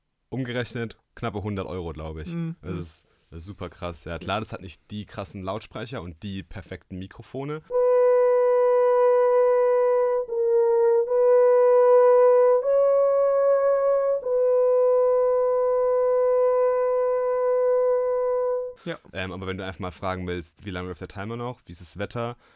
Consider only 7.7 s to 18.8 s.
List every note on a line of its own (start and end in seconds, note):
7.70 10.27 B4
10.28 11.06 A#4
11.06 12.62 B4
12.62 14.20 C#5
14.22 18.76 B4